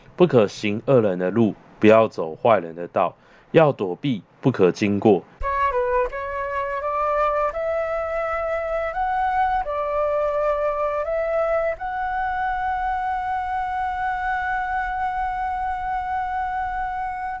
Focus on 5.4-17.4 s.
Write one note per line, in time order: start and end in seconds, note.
5.42 5.71 C#5
5.71 6.07 B4
6.11 6.81 C#5
6.81 7.52 D5
7.52 8.93 E5
8.93 9.64 F#5
9.64 11.04 D5
11.04 11.75 E5
11.78 17.40 F#5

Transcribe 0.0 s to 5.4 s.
不可行恶人的路，不要走坏人的道，要躲避，不可经过，